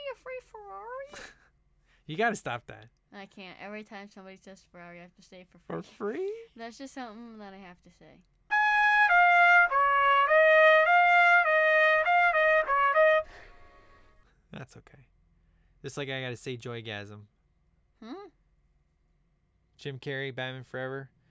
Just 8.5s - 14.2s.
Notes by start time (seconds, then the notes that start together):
8.50 G#5
9.09 F5
9.70 C#5
10.27 D#5
10.85 F5
11.44 D#5
12.05 F5
12.33 D#5
12.67 C#5
12.94 D#5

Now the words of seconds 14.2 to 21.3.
That's okay. Just like I got to say Joygasm. Hmm? Jim Carrey, Batman Forever.